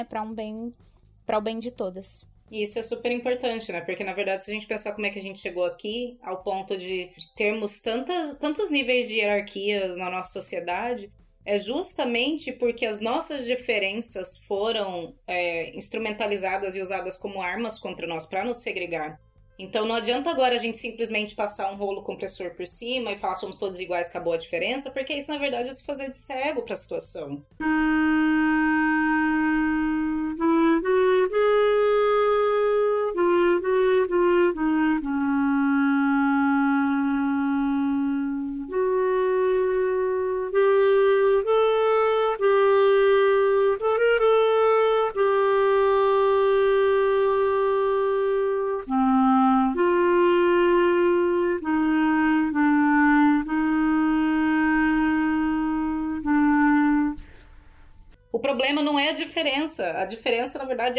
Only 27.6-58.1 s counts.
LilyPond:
\new Staff \with { instrumentName = "clarinet" } { \time 4/4 \tempo 4 = 65 dis'2. e'8 fis'8 | gis'2 f'8 fis'8 f'8 dis'8 | cis'1 | fis'2 g'4 a'4 |
g'4. a'16 ais'16 a'4 g'4~ | g'2. c'4 | f'2 dis'4 d'4 | dis'2. d'4 | }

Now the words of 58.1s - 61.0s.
O problema não é a diferença, a diferença na verdade